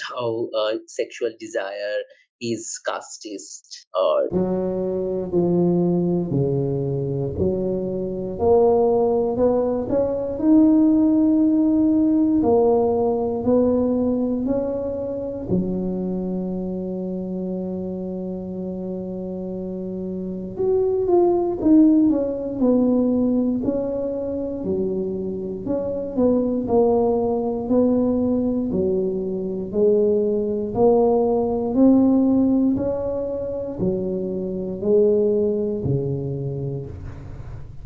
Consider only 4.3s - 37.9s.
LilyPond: \new Staff \with { instrumentName = "tuba" } { \time 4/4 \tempo 4 = 59 fis4 f4 cis4 fis4 | ais4 b8 cis'8 dis'2 | ais4 b4 cis'4 fis4~ | fis1 |
fis'8 f'8 dis'8 cis'8 b4 cis'4 | fis4 cis'8 b8 ais4 b4 | fis4 gis4 ais4 c'4 | cis'4 fis4 gis4 cis4 | }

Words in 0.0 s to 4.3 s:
how uh, sexual desire is casteist or